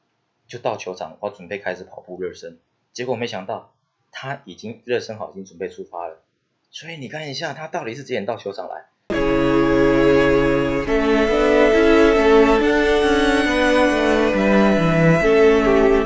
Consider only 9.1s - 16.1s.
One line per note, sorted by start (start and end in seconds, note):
9.10 10.86 C#3
9.10 10.84 E4
9.10 10.86 G#4
9.10 10.87 C#5
10.84 11.28 A3
10.84 11.27 C#4
10.84 13.47 A4
10.84 12.61 E5
11.28 11.71 B3
11.28 11.73 D4
11.73 12.16 C#4
11.73 12.15 E4
12.15 12.59 A3
12.15 12.58 C#4
12.58 15.19 D4
12.58 13.03 D4
12.58 14.35 F#5
13.03 13.45 C#4
13.45 13.89 B3
13.45 15.22 B4
13.89 14.33 A3
14.33 14.77 G3
14.33 16.06 E5
14.77 15.20 E3
15.20 16.06 A3
15.20 16.06 C#4
15.20 15.65 A4
15.65 16.06 G4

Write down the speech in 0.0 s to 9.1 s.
就到球场，我准备开始跑步热身。结果没想到他已经热身好，已经准备出发了。所以你看一下，他到底是几点到球场来？